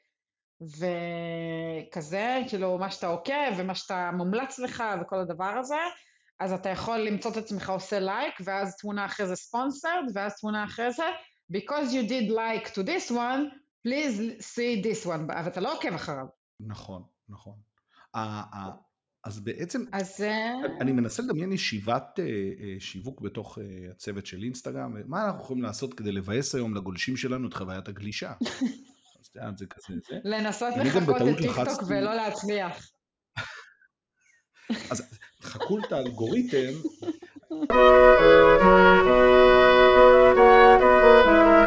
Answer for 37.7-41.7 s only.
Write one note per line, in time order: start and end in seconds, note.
37.70 38.14 B3
37.70 38.17 F#4
37.70 37.92 D#5
37.70 38.16 D#5
37.92 38.58 B4
38.16 38.60 E3
38.16 38.59 G#4
38.16 39.04 C#5
38.59 39.03 F#3
38.59 41.22 F#4
38.59 39.03 A#4
39.03 39.91 B2
39.03 40.35 B4
39.03 40.11 D#5
39.93 40.35 B3
40.11 40.33 E5
40.35 40.79 A#3
40.35 40.79 C#5
40.35 40.79 F#5
40.79 41.01 B3
40.79 41.44 B4
40.79 41.23 D#5
41.01 41.23 A#3
41.23 41.66 G#3
41.23 41.66 E4
41.23 41.66 E5
41.44 41.66 A#4